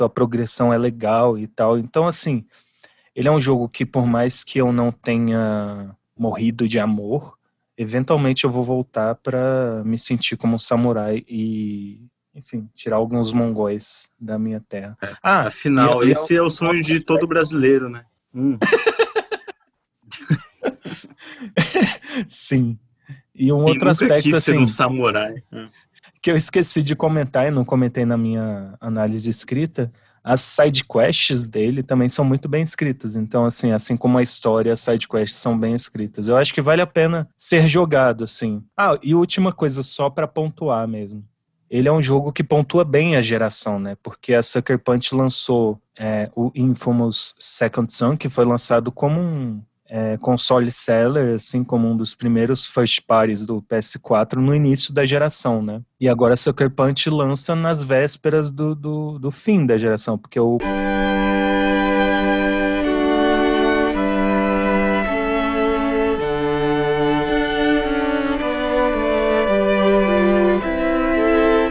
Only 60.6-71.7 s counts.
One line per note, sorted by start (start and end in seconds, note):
60.60 62.83 G3
60.60 65.05 D4
60.60 62.84 B4
60.60 62.82 G5
62.83 63.94 A3
62.83 63.93 F#4
62.83 63.94 F#5
63.93 65.05 G3
63.93 65.04 B4
63.93 66.18 E5
65.06 66.17 A3
65.06 66.18 C#4
65.06 68.39 A4
66.17 67.28 D3
66.17 69.48 D4
66.17 68.37 F#5
67.28 67.83 D4
67.83 68.39 C#4
68.37 68.93 B3
68.37 71.15 B4
68.37 70.60 D5
68.93 69.47 A3
69.47 70.58 G3
69.47 70.04 G4
70.06 70.62 F4
70.62 71.70 C4
70.62 71.70 E4
70.62 71.70 E5
71.15 71.70 A4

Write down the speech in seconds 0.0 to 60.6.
A progressão é legal e tal. Então, assim, ele é um jogo que, por mais que eu não tenha morrido de amor, eventualmente eu vou voltar para me sentir como um samurai e, enfim, tirar alguns mongóis da minha terra. É, ah, afinal, e, esse e é o sonho de todo brasileiro, né? Hum. Sim. E um outro aspecto assim, um samurai. Hum. que eu esqueci de comentar e não comentei na minha análise escrita, as side quests dele também são muito bem escritas. Então, assim, assim como a história, as side quests são bem escritas. Eu acho que vale a pena ser jogado, assim. Ah, e última coisa, só para pontuar mesmo. Ele é um jogo que pontua bem a geração, né? Porque a Sucker Punch lançou é, o Infamous Second Son, que foi lançado como um é, console seller, assim como um dos primeiros first parties do PS4 no início da geração, né? E agora Sucker Punch lança nas vésperas do, do, do fim da geração, porque o